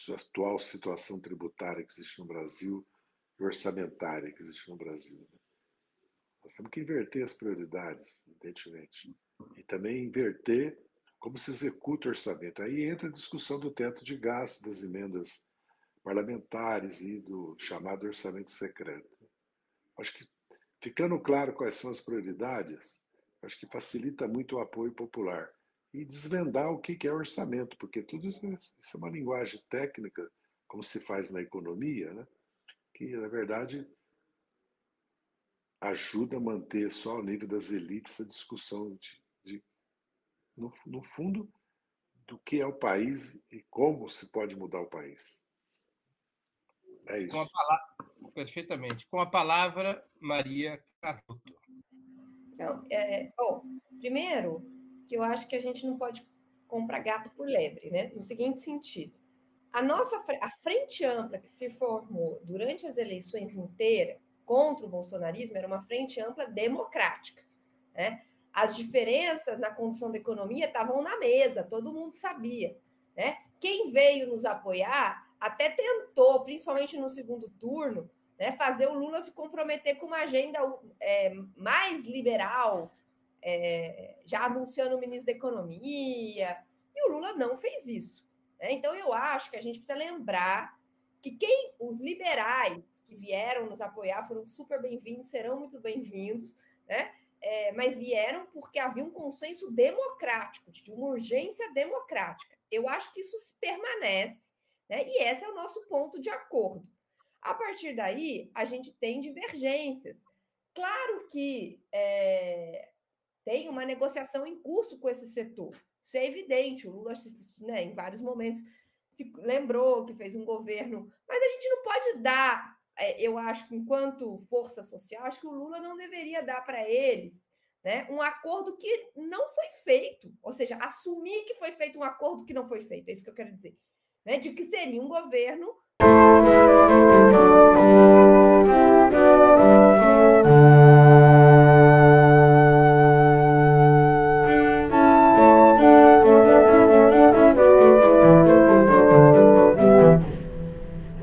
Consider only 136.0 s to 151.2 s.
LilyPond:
<<
  \new Staff \with { instrumentName = "flute" } { \time 4/4 \tempo 4 = 135 c''4 e''8 d''8 c''4 d''4 | b'2 g'4 d''4 | e''2 fis''2~ | fis''1~ |
fis''1 | a''2 fis''4 e''4~ | e''4 fis''8 e''8 d''2 | c''2 b'4 e''4 | }
  \new Staff \with { instrumentName = "horn" } { \time 4/4 a'4 b'4 a'2 | g'2. fis'4 | b'4 a'2.~ | a'1~ |
a'1~ | a'4 cis''4 a'2~ | a'2 b'2~ | b'8 a'16 g'16 a'2 g'4 | }
  \new Staff \with { instrumentName = "horn" } { \time 4/4 e'2. d'4~ | d'2 e'4 d'4~ | d'4 cis'4 d'2~ | d'1~ |
d'1 | e'2 d'4 cis'8 d'8 | e'8 cis'8 d'8 e'8 fis'4 e'4~ | e'4 d'2 b4 | }
  \new Staff \with { instrumentName = "double bass" } { \time 4/4 a4 gis4 a8 g8 fis4 | g2 c'4 b4 | g4 a4 d2~ | d1~ |
d2. d'4 | cis'4 a4 d'4 a8 b8 | cis'8 a8 d'8 cis'8 b8 a8 gis8 e8 | a8 g8 fis8 d8 g8 fis8 g8 e8 | }
>>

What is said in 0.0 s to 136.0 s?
atual situação tributária que existe no Brasil e orçamentária que existe no Brasil. Né? Nós temos que inverter as prioridades, evidentemente. E também inverter como se executa o orçamento. Aí entra a discussão do teto de gasto, das emendas parlamentares e do chamado orçamento secreto. Acho que, ficando claro quais são as prioridades, acho que facilita muito o apoio popular. E desvendar o que é orçamento, porque tudo isso é uma linguagem técnica, como se faz na economia, né? que, na verdade, ajuda a manter só ao nível das elites a discussão de, de no, no fundo, do que é o país e como se pode mudar o país. É isso. Com palavra, perfeitamente. Com a palavra, Maria Cardoto. Então, é, bom, primeiro, que eu acho que a gente não pode comprar gato por lebre, né? No seguinte sentido. A nossa a frente ampla que se formou durante as eleições inteiras contra o bolsonarismo era uma frente ampla democrática, né? As diferenças na condução da economia estavam na mesa, todo mundo sabia, né? Quem veio nos apoiar até tentou, principalmente no segundo turno, né, fazer o Lula se comprometer com uma agenda é, mais liberal, é, já anunciando o ministro da Economia, e o Lula não fez isso. Né? Então, eu acho que a gente precisa lembrar que quem os liberais que vieram nos apoiar foram super bem-vindos, serão muito bem-vindos, né? É, mas vieram porque havia um consenso democrático, de uma urgência democrática. Eu acho que isso se permanece, né? e esse é o nosso ponto de acordo. A partir daí, a gente tem divergências. Claro que é, tem uma negociação em curso com esse setor. Isso é evidente. O Lula, né, em vários momentos, se lembrou que fez um governo, mas a gente não pode dar. É, eu acho que, enquanto força social, acho que o Lula não deveria dar para eles né, um acordo que não foi feito, ou seja, assumir que foi feito um acordo que não foi feito, é isso que eu quero dizer, né, de que seria um governo